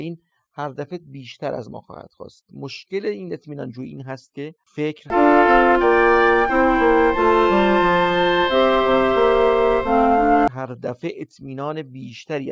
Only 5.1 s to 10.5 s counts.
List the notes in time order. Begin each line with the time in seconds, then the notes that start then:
5.10 D4 F4 A4 F5
5.46 C4
5.79 A#3 D5 G5
6.48 C4 E4 C5
6.79 A#3
7.14 A3 F4 A5
7.49 G3
7.80 F3
8.49 C4 G4 E5
8.84 C3
9.14 A#3
9.83 A3 C4 F5
10.17 D4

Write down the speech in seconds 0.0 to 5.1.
این هر دفعه بیشتر از ما خواهد خواست. مشکل این اطمینان جویی این هست که فکر